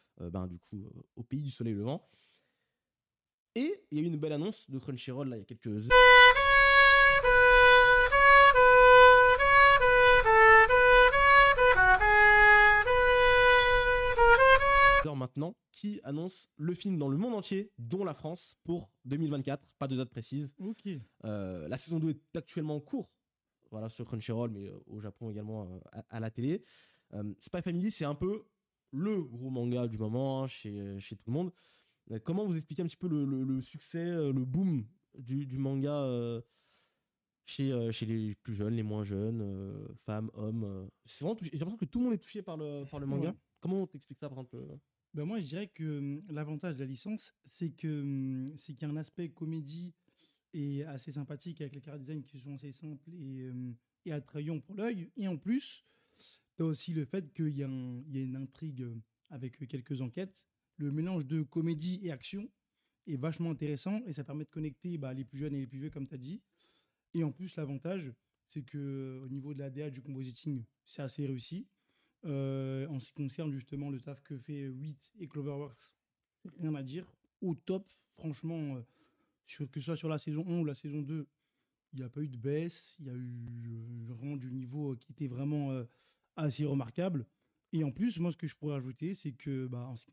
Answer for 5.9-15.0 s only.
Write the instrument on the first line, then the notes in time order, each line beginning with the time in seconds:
oboe
5.90 B4
6.34 C#5
7.23 B4
8.10 C#5
8.53 B4
9.38 C#5
9.80 B4
10.24 A4
10.68 B4
11.11 C#5
11.56 B4
11.75 F#4
11.99 G#4
12.85 B4
14.16 A#4
14.37 C5
14.58 C#5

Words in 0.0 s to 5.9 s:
euh, ben, du coup, euh, au pays du soleil levant. Et il y a eu une belle annonce de Crunchyroll, là, il y a quelques